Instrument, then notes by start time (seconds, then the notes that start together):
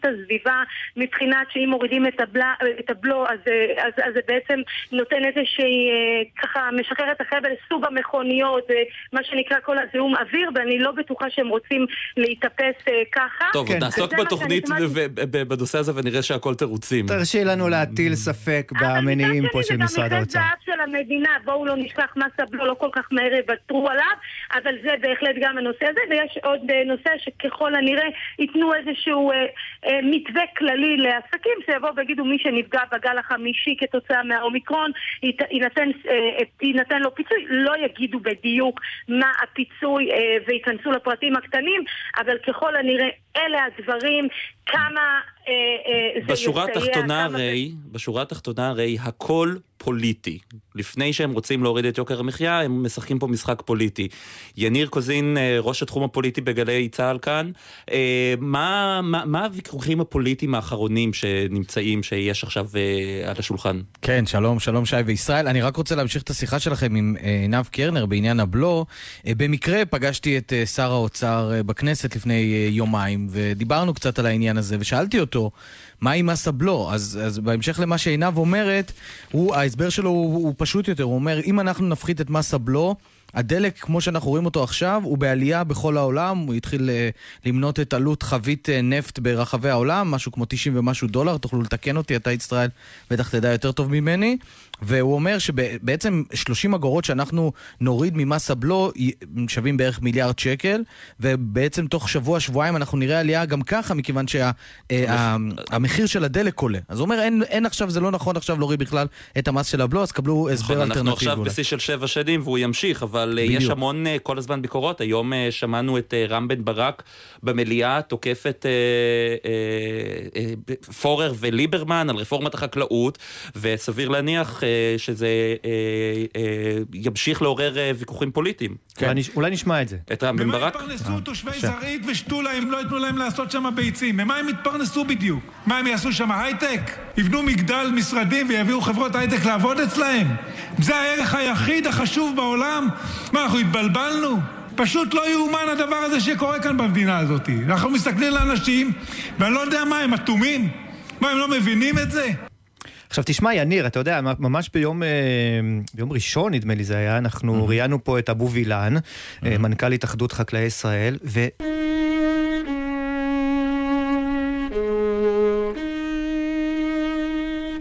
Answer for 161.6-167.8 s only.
viola
161.60 D#4
162.65 C#4
164.71 G#3
165.75 D#4